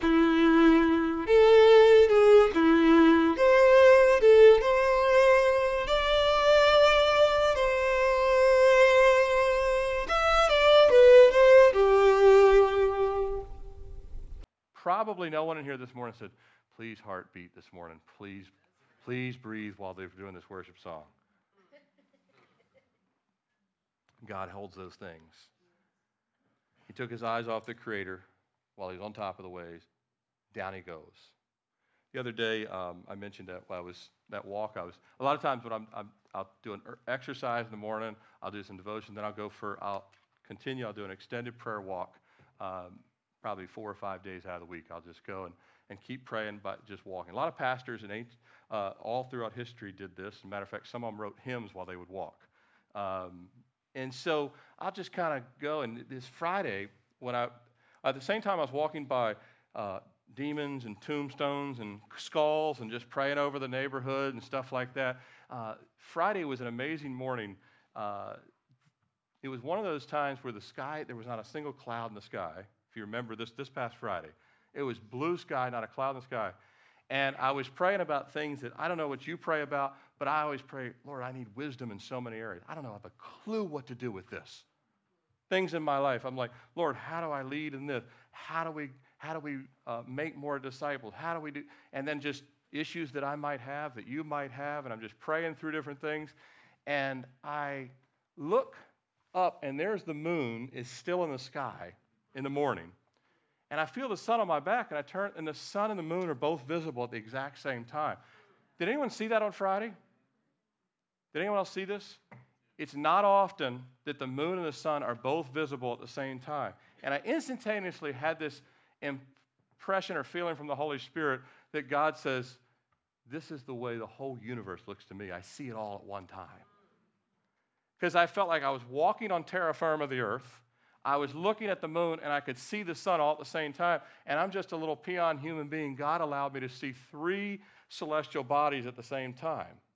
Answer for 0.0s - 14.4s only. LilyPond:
\new Staff \with { instrumentName = "violin" } { \time 4/4 \tempo 4 = 143 e'2. a'4~ | a'4 gis'4 e'2 | c''2 a'4 c''4~ | c''2 d''2~ |
d''2 c''2~ | c''1 | e''4 d''4 b'4 c''4 | g'1 | }